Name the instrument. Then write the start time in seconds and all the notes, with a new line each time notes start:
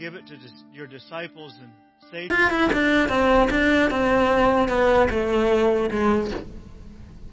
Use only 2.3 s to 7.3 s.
cello
2.30 F4
2.50 E4
2.72 D4
3.08 C4
3.50 D4
3.90 C4
4.68 B3
5.09 A3
5.90 G#3